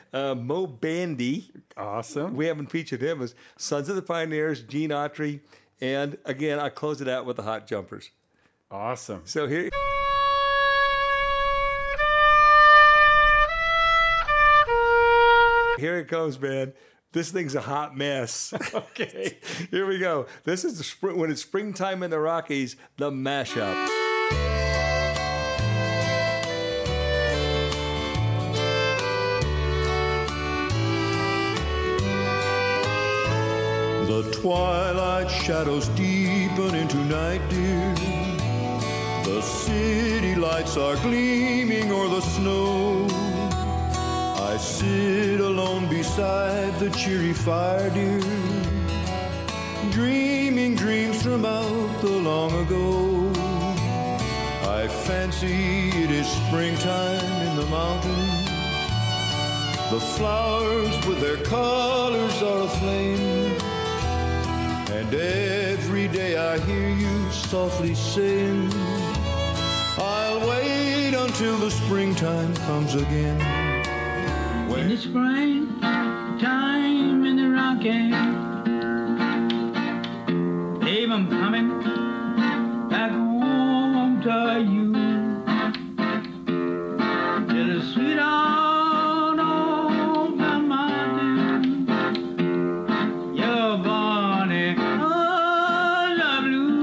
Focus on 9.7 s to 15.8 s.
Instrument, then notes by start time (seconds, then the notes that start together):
oboe
9.71 C#5
11.98 D5
13.47 E5
14.27 D5
14.67 A#4